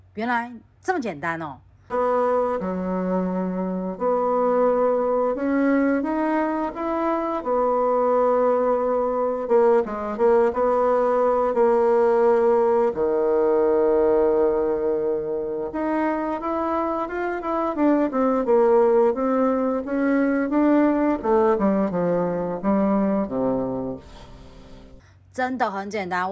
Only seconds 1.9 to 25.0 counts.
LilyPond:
\new Staff \with { instrumentName = "bassoon" } { \time 4/4 \tempo 4 = 87 b4 fis2 b4~ | b4 cis'4 dis'4 e'4 | b2. ais8 gis8 | ais8 b4. ais2 |
dis1 | dis'4 e'4 f'8 e'8 d'8 c'8 | ais4 c'4 cis'4 d'4 | a8 g8 f4 g4 c4 | }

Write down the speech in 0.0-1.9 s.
原来这么简单哦？